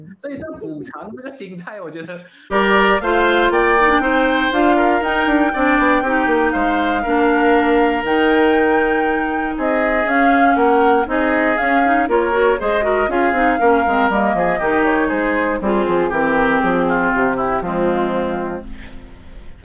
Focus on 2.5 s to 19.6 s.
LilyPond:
<<
  \new Staff \with { instrumentName = "flute" } { \time 4/4 \tempo 4 = 119 d''4 f''4 g''2 | f''4 g''2. | f''2. g''4~ | g''2 dis''4 f''4 |
fis''4 dis''4 f''4 cis''4 | dis''4 f''2 dis''4~ | dis''8 cis''8 c''4 gis'4 ais'4 | gis'4 g'4 f'2 | }
  \new Staff \with { instrumentName = "oboe" } { \time 4/4 ais'4 c''4 d''4 c''4~ | c''8 ais'4. d''4 g'4 | c''4 ais'2.~ | ais'2 gis'2 |
ais'4 gis'2 ais'4 | c''8 ais'8 gis'4 ais'4. gis'8 | g'4 gis'4 c'4 g'4~ | g'8 f'4 e'8 c'2 | }
  \new Staff \with { instrumentName = "clarinet" } { \time 4/4 g'4 f'4. dis'16 d'16 dis'4 | f'4 dis'4 d'4 dis'4~ | dis'4 d'2 dis'4~ | dis'2. cis'4~ |
cis'4 dis'4 cis'8 dis'8 f'8 fis'8 | gis'8 fis'8 f'8 dis'8 cis'8 c'8 ais4 | dis'2 f'4 c'4~ | c'2 gis2 | }
  \new Staff \with { instrumentName = "bassoon" } { \time 4/4 g4 a4 ais4 c'4 | d'4 dis'8 d'8 c'8 b8 c'8 ais8 | gis4 ais2 dis4~ | dis2 c'4 cis'4 |
ais4 c'4 cis'4 ais4 | gis4 cis'8 c'8 ais8 gis8 g8 f8 | dis4 gis4 g8 f8 e4 | f4 c4 f2 | }
>>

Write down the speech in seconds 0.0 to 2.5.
所以这补偿这个心态，我觉得